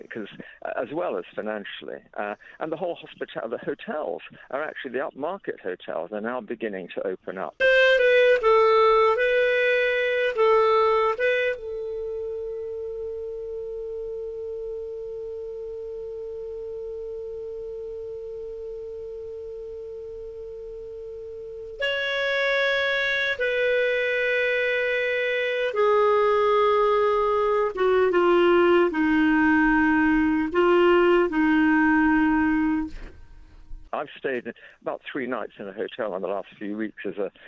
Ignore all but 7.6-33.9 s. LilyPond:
\new Staff \with { instrumentName = "clarinet" } { \time 4/4 \tempo 4 = 76 c''8 b'8 a'4 b'4. a'8~ | a'8 b'8 a'2.~ | a'1~ | a'1~ |
a'2 cis''2 | b'2. gis'4~ | gis'4. fis'8 f'4 dis'4~ | dis'4 f'4 dis'2 | }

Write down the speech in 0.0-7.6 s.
because uh, as well as financially, uh, and the whole hospital, the hotels are actually the upmarket hotels They're now beginning to open up.